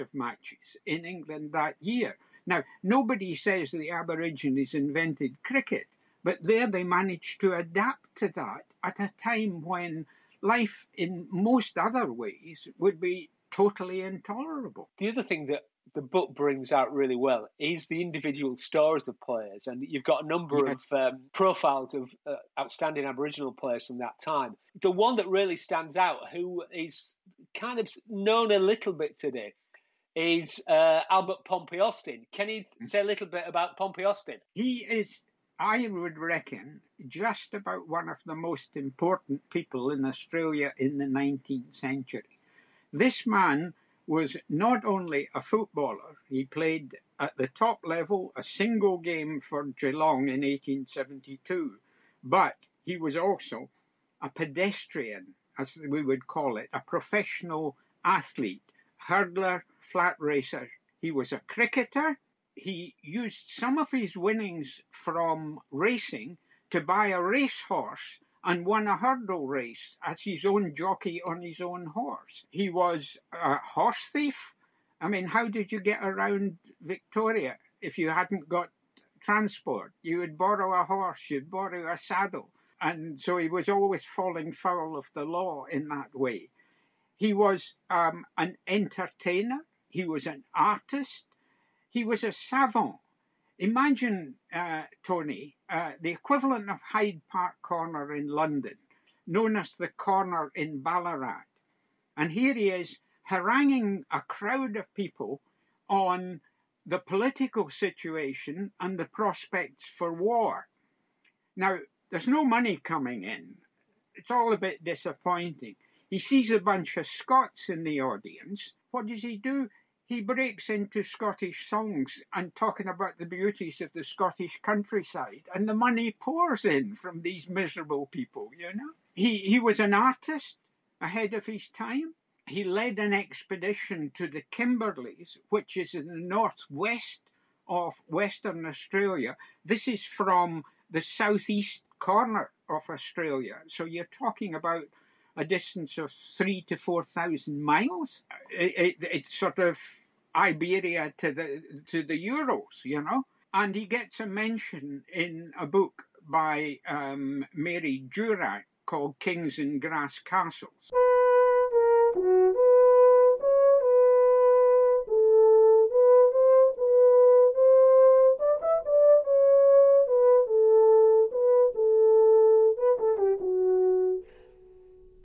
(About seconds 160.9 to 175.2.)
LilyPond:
\new Staff \with { instrumentName = "horn" } { \time 4/4 \tempo 4 = 144 b'2 ais'4 fis'4 | b'2 cis''4 b'4~ | b'2 a'2 | b'4 c''4 b'2 |
c''2 d''8 e''8 d''4 | cis''2 b'4 a'4~ | a'4 b'4 a'2~ | a'8 b'8 a'8 g'8 fis'2 | }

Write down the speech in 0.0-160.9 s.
of matches in England that year. Now, nobody says the Aborigines invented cricket, but there they managed to adapt to that at a time when life in most other ways would be totally intolerable. The other thing that the book brings out really well is the individual stories of players, and you've got a number of um, profiles of uh, outstanding Aboriginal players from that time. The one that really stands out, who is kind of known a little bit today, is uh, Albert Pompey Austin. Can you mm. say a little bit about Pompey Austin? He is, I would reckon, just about one of the most important people in Australia in the 19th century. This man was not only a footballer, he played at the top level a single game for Geelong in 1872, but he was also a pedestrian, as we would call it, a professional athlete, hurdler, flat racer. He was a cricketer. He used some of his winnings from racing to buy a racehorse and won a hurdle race as his own jockey on his own horse. He was a horse thief. I mean, how did you get around Victoria if you hadn't got transport? You would borrow a horse, you'd borrow a saddle. And so he was always falling foul of the law in that way. He was um, an entertainer, he was an artist, he was a savant. Imagine, uh, Tony, uh, the equivalent of Hyde Park Corner in London, known as the corner in Ballarat. And here he is haranguing a crowd of people on the political situation and the prospects for war. Now, there's no money coming in. It's all a bit disappointing. He sees a bunch of Scots in the audience. What does he do? He breaks into Scottish songs and talking about the beauties of the Scottish countryside, and the money pours in from these miserable people, you know. He, he was an artist ahead of his time. He led an expedition to the Kimberleys, which is in the northwest of Western Australia. This is from the southeast corner of Australia. So you're talking about a distance of three to four thousand miles. It, it, it's sort of Iberia to the to the Urals, you know. And he gets a mention in a book by um, Mary Durack called Kings in Grass Castles